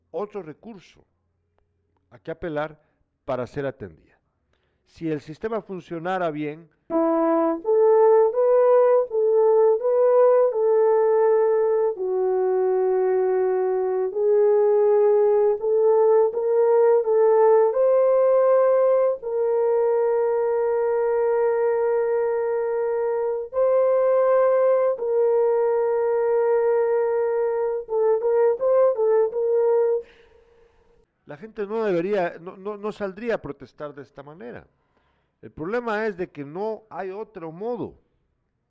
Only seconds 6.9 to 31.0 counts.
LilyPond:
\new Staff \with { instrumentName = "horn" } { \time 4/4 \tempo 4 = 83 e'4 a'4 b'4 a'4 | b'4 a'2 fis'4~ | fis'2 gis'2 | a'4 ais'4 a'4 c''4~ |
c''4 ais'2.~ | ais'2. c''4~ | c''4 ais'2.~ | ais'4 a'8 ais'8 c''8 a'8 ais'4 | }